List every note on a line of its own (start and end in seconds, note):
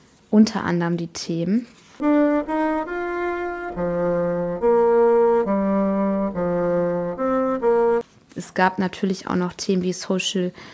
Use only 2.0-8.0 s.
2.00 2.43 D4
2.47 2.86 D#4
2.86 3.72 F4
3.75 4.60 F3
4.60 5.44 A#3
5.44 6.30 G3
6.34 7.16 F3
7.16 7.59 C4
7.61 8.01 A#3